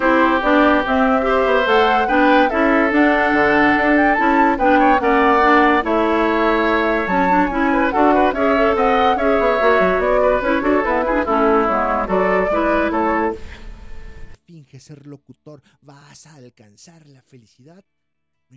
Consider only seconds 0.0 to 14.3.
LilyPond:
<<
  \new Staff \with { instrumentName = "flute" } { \time 4/4 \tempo 4 = 144 c''4 d''4 e''2 | fis''4 g''4 e''4 fis''4~ | fis''4. g''8 a''4 g''4 | fis''2 e''2~ |
e''4 a''4 gis''4 fis''4 | e''4 fis''4 e''2 | d''4 cis''4 b'4 a'4 | cis''4 d''2 cis''4 | }
  \new Staff \with { instrumentName = "oboe" } { \time 4/4 g'2. c''4~ | c''4 b'4 a'2~ | a'2. b'8 cis''8 | d''2 cis''2~ |
cis''2~ cis''8 b'8 a'8 b'8 | cis''4 dis''4 cis''2~ | cis''8 b'4 a'4 gis'8 e'4~ | e'4 a'4 b'4 a'4 | }
  \new Staff \with { instrumentName = "clarinet" } { \time 4/4 e'4 d'4 c'4 g'4 | a'4 d'4 e'4 d'4~ | d'2 e'4 d'4 | cis'4 d'4 e'2~ |
e'4 cis'8 d'8 e'4 fis'4 | gis'8 a'4. gis'4 fis'4~ | fis'4 e'8 fis'8 b8 e'16 d'16 cis'4 | b4 fis'4 e'2 | }
  \new Staff \with { instrumentName = "bassoon" } { \time 4/4 c'4 b4 c'4. b8 | a4 b4 cis'4 d'4 | d4 d'4 cis'4 b4 | ais2 a2~ |
a4 fis4 cis'4 d'4 | cis'4 c'4 cis'8 b8 ais8 fis8 | b4 cis'8 d'8 e'4 a4 | gis4 fis4 gis4 a4 | }
>>